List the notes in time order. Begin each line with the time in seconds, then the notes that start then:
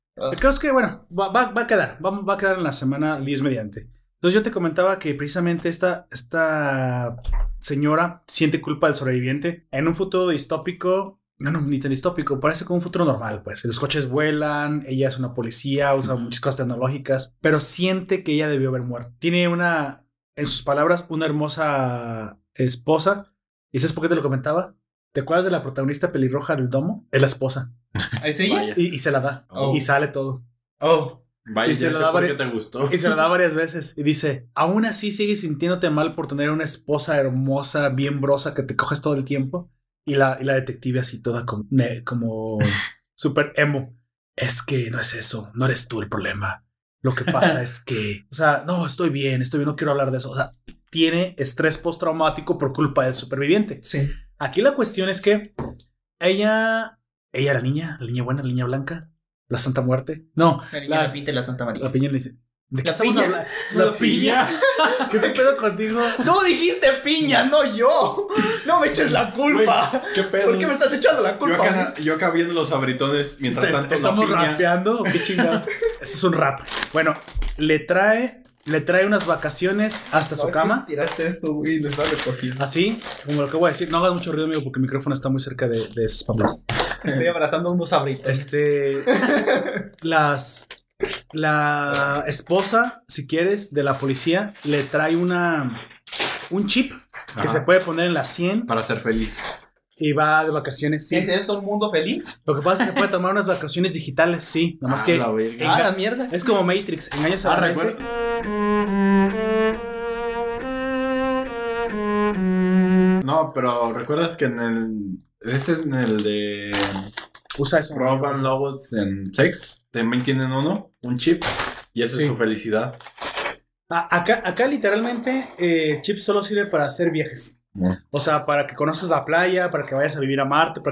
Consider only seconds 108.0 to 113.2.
108.00 A#3
108.44 G#3
108.87 G3
109.31 A3
109.74 A#3
110.61 C4
111.46 A#3
111.91 G#3
112.35 F#3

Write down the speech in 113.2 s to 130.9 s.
No, pero recuerdas que en el. Ese es en el de. usa eso. Rob and Lobos en Sex. También tienen uno, un chip. Y esa Sí. es su felicidad. A- Acá, acá literalmente, eh, Chip solo sirve para hacer viajes. O sea, para que conozcas la playa, para que vayas a vivir a Marte, para